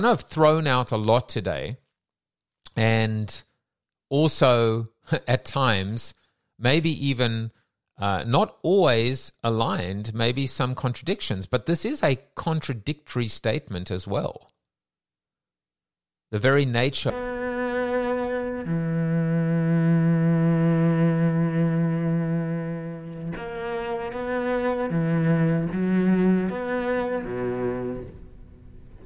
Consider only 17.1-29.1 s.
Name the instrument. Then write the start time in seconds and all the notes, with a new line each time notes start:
cello
17.10 B3
18.65 E3
23.36 A#3
24.12 B3
24.90 E3
25.72 F#3
26.49 B3
27.24 B2